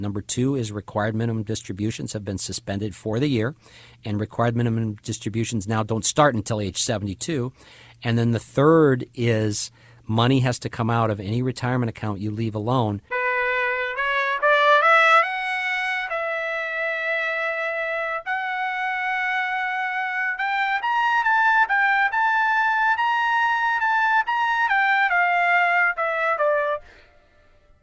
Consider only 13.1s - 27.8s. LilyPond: \new Staff \with { instrumentName = "trumpet" } { \time 4/4 \tempo 4 = 140 b'2 cis''4 d''4 | e''4 fis''2 e''4~ | e''1 | fis''1~ |
fis''4 g''4 ais''4 a''4 | g''4 a''2 ais''4~ | ais''4 a''4 ais''4 g''4 | f''2 e''4 d''4 | }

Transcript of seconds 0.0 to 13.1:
Number two is required minimum distributions have been suspended for the year, and required minimum distributions now don't start until age 72. And then the third is money has to come out of any retirement account you leave alone.